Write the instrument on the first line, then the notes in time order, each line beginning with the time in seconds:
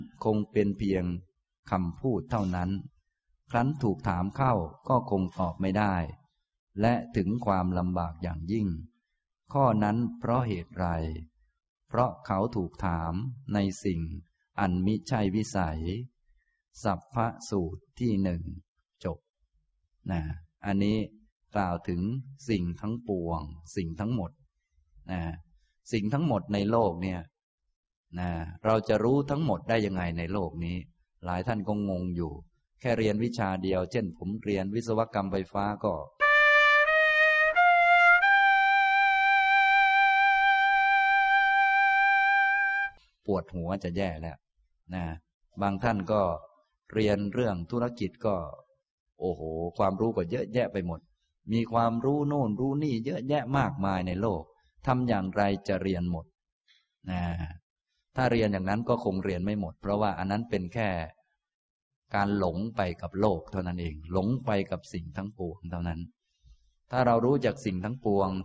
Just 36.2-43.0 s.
trumpet
36.20 D5
36.85 D#5
37.55 F5
38.21 G5